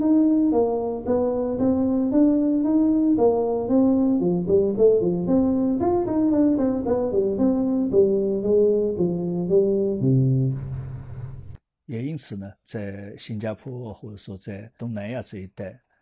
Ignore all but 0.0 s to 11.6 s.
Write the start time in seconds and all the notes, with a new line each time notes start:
0.00 D#4
0.52 A#3
1.06 B3
1.58 C4
2.11 D4
2.64 D#4
3.17 A#3
3.68 C4
4.20 F3
4.47 G3
4.77 A3
5.00 F3
5.27 C4
5.79 F4
6.06 D#4
6.31 D4
6.57 C4
6.85 B3
7.12 G3
7.38 C4
7.91 G3
8.43 G#3
8.98 F3
9.48 G3
10.00 C3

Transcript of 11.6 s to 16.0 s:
也因此呢，在新加坡或者说在东南亚这一带，